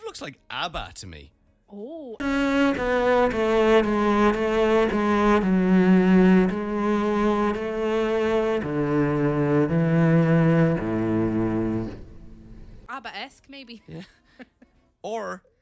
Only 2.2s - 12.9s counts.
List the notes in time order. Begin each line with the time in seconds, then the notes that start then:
2.20 C#4
2.77 B3
3.32 A3
3.84 G#3
4.34 A3
4.92 G#3
5.41 F#3
6.50 G#3
7.54 A3
8.62 D3
9.69 E3
10.79 A2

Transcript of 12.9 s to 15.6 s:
ABBA esque maybe. Or